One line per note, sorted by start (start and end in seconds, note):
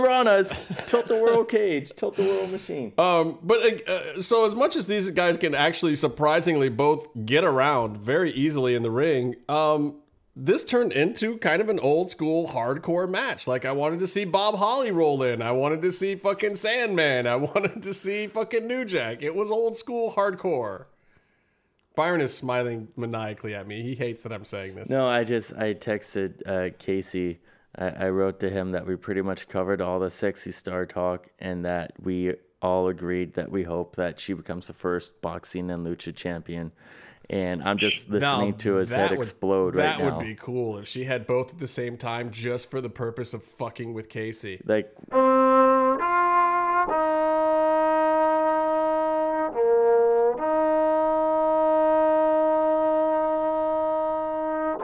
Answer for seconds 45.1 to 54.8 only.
45.12 45.99 C4
45.99 46.87 F4
46.89 49.52 D#4
49.52 50.37 A#3
50.37 54.78 D#4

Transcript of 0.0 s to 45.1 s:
Ranas, tilt a whirl cage, tilt a whirl machine. Um, but uh, so as much as these guys can actually surprisingly both get around very easily in the ring, um, this turned into kind of an old school hardcore match. Like I wanted to see Bob Holly roll in. I wanted to see fucking Sandman. I wanted to see fucking New Jack. It was old school hardcore. Byron is smiling maniacally at me. He hates that I'm saying this. No, I just I texted uh, Casey. I, I wrote to him that we pretty much covered all the sexy star talk, and that we all agreed that we hope that she becomes the first boxing and lucha champion. And I'm just listening Now, to his head would- explode right now. That would be cool if she had both at the same time, just for the purpose of fucking with Casey. like